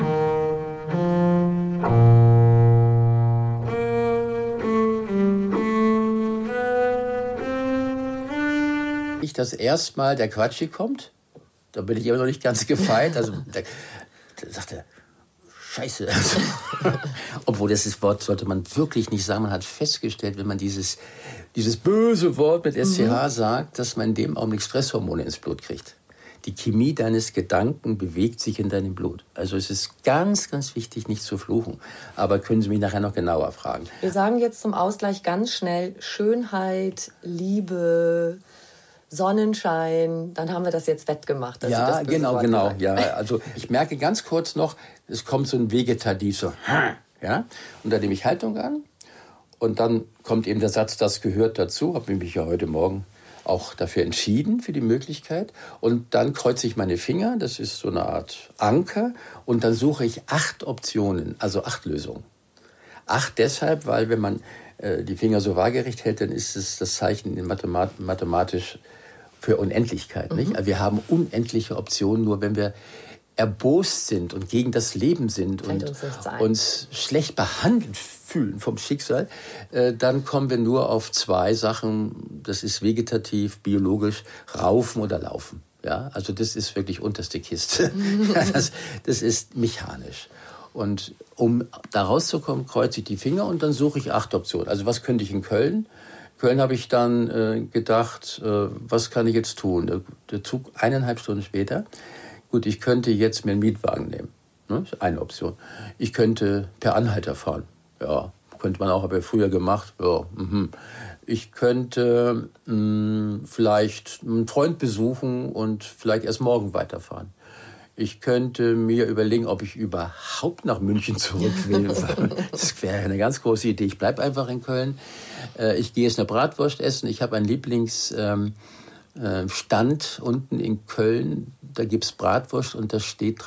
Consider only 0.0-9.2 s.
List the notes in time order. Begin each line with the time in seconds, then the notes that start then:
0.00 D#3
0.91 F3
1.87 A#2
3.68 A#3
4.62 A3
5.06 G3
5.55 A3
6.47 B3
7.40 C4
8.28 D4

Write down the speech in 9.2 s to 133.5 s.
ich, dass erstmal der Quatschi kommt. Da bin ich immer noch nicht ganz gefeit. Also der, der sagt er, Scheiße. Obwohl das Wort sollte man wirklich nicht sagen. Man hat festgestellt, wenn man dieses, dieses böse Wort mit SCH mhm. sagt, dass man in dem Augenblick Stresshormone ins Blut kriegt. Die Chemie deines Gedanken bewegt sich in deinem Blut. Also es ist ganz, ganz wichtig, nicht zu fluchen. Aber können Sie mich nachher noch genauer fragen. Wir sagen jetzt zum Ausgleich ganz schnell Schönheit, Liebe, Sonnenschein, dann haben wir das jetzt wettgemacht. ja, genau, genau. Ja, also ich merke ganz kurz noch, es kommt so ein Vegetativ, so, ja, und da nehme ich Haltung an und dann kommt eben der Satz, das gehört dazu, habe mich ja heute Morgen auch dafür entschieden, für die Möglichkeit. Und dann kreuze ich meine Finger, das ist so eine Art Anker, und dann suche ich acht Optionen, also acht Lösungen. Acht deshalb, weil wenn man äh, die Finger so waagerecht hält, dann ist es das Zeichen in Mathemat mathematisch für Unendlichkeit. Mhm. Nicht? Also wir haben unendliche Optionen, nur wenn wir erbost sind und gegen das Leben sind Fällt und uns, uns, schlecht behandelt fühlen vom Schicksal, äh, dann kommen wir nur auf zwei Sachen. Das ist vegetativ, biologisch, raufen oder laufen. Ja, also das ist wirklich unterste Kiste. das, das ist mechanisch. Und um da rauszukommen, kreuze ich die Finger und dann suche ich acht Optionen. Also was könnte ich in Köln? Köln habe ich dann äh, gedacht, äh, was kann ich jetzt tun? Der, der Zug eineinhalb Stunden später. Gut, ich könnte jetzt mir einen Mietwagen nehmen. Ne? ist eine Option. Ich könnte per Anhalter fahren. Ja, könnte man auch, habe ich früher gemacht. Ja, mhm. Ich könnte mh, hm, vielleicht einen Freund besuchen und vielleicht erst morgen weiterfahren. Ich könnte mir überlegen, ob ich überhaupt nach München zurück will. das wäre eine ganz große Idee. Ich bleibe einfach in Köln. Äh, ich gehe jetzt eine Bratwurst essen. Ich habe einen Lieblingsstand ähm, äh, unten in Köln. Da gibt es Bratwurst und da steht